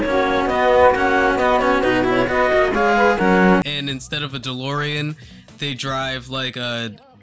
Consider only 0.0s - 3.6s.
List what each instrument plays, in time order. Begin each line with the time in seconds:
0.00 cello A#3 C#4, clarinet C#5
0.06 saxophone F#4
0.45 cello B3, clarinet D#5
0.90 cello A#3 C#4, clarinet F#5
1.35 cello B3, clarinet D#5
1.59 cello C#4, clarinet C#5
1.81 cello B2 D#4, clarinet B4
2.04 cello E4
2.10 clarinet C#5
2.27 cello B3 F#4, saxophone B4, clarinet D#5
2.50 cello A#3, saxophone D#5
2.71 cello G#3 G#4, saxophone C#5, clarinet F5
2.96 saxophone B4
3.15 cello F#3 C#4, saxophone A#4, clarinet F#5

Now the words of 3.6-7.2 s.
And instead of a DeLorean, they drive like a